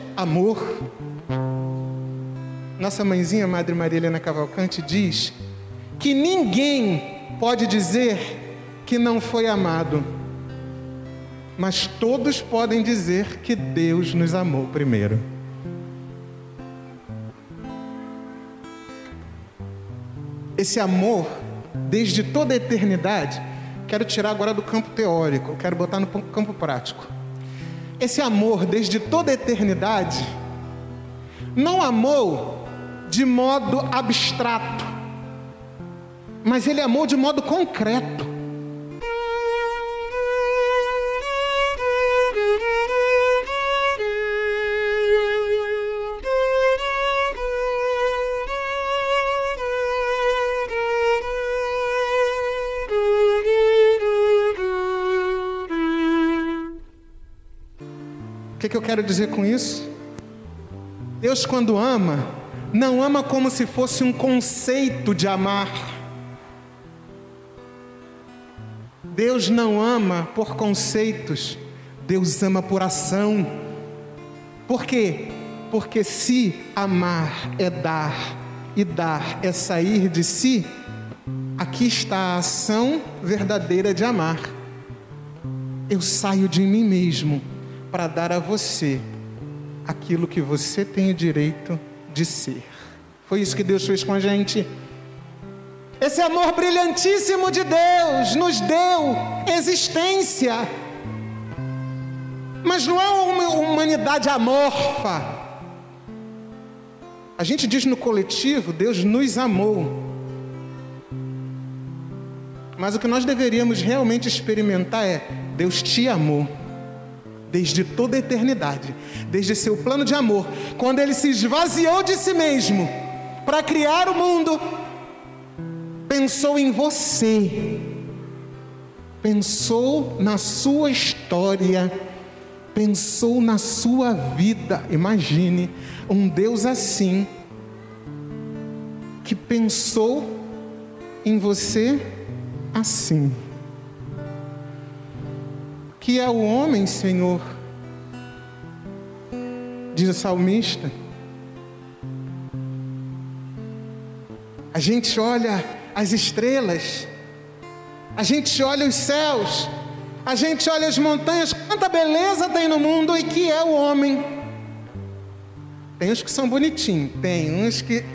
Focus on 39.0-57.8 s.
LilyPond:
\new Staff \with { instrumentName = "violin" } { \time 4/4 \tempo 4 = 108 ais'2 b'2 | cis''4 b'4 gis'8 ais'8 b'4 | cis''4 gis'2.~ | gis'4 c''4 cis''4 b'4~ |
b'4 cis''2 b'4~ | b'4 ais'4 b'2~ | b'4 gis'4 a'4 gis'4 | fis'2 e'2 | }